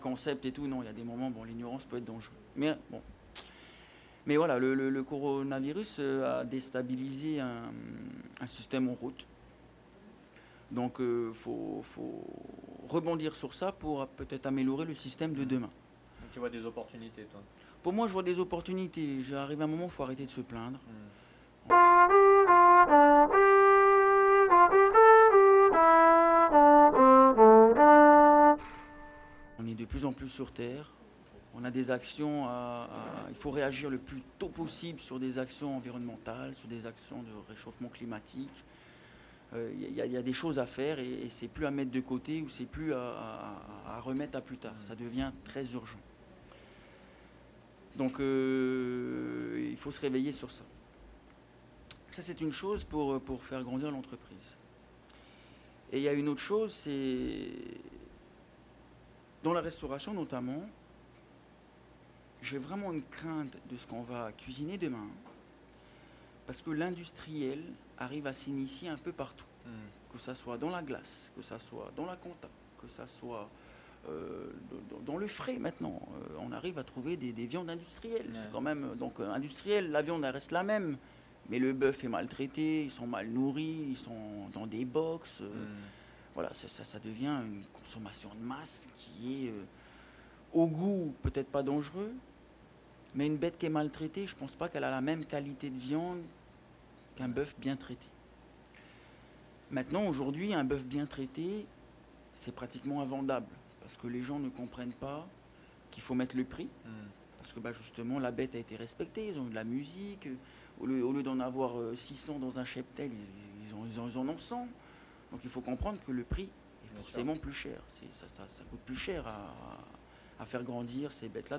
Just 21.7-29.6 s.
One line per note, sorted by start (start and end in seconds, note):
21.70 22.09 F4
22.09 22.47 G4
22.47 22.87 F4
22.88 23.28 D4
23.32 24.50 G4
24.50 24.70 F4
24.71 24.91 G4
24.93 25.31 A4
25.31 25.71 G4
25.73 26.51 E4
26.51 26.91 D4
26.95 27.35 C4
27.35 27.75 A3
27.76 28.57 D4